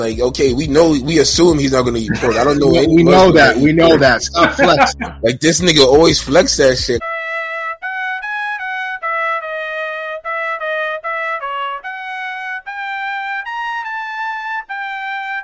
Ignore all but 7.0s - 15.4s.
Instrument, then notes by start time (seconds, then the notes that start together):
trumpet
7.00 E5
7.81 F#5
8.21 G#5
8.59 F#5
9.01 E5
9.41 D#5
10.23 E5
10.59 D#5
11.03 E5
11.40 C#5
11.83 F#5
12.65 G5
13.45 A#5
13.84 A5
14.68 G5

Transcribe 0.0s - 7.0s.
Like okay, we know we assume he's not gonna eat pork. I don't know. we know that. We know that. Stop flexing. Like this nigga always flex that shit.